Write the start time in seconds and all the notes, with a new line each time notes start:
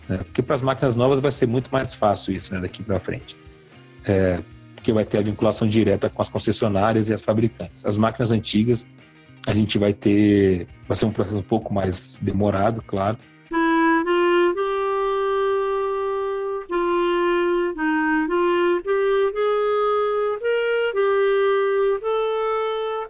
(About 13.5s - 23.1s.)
13.51 E4
14.04 F4
14.54 G4
16.69 F4
17.75 D#4
18.27 F4
18.84 G4
19.32 G#4
20.40 A#4
20.93 G4
22.00 A4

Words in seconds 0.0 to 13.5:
Né? Porque para as máquinas novas vai ser muito mais fácil isso né, daqui para frente. É, porque vai ter a vinculação direta com as concessionárias e as fabricantes. As máquinas antigas, a gente vai ter, vai ser um processo um pouco mais demorado, claro,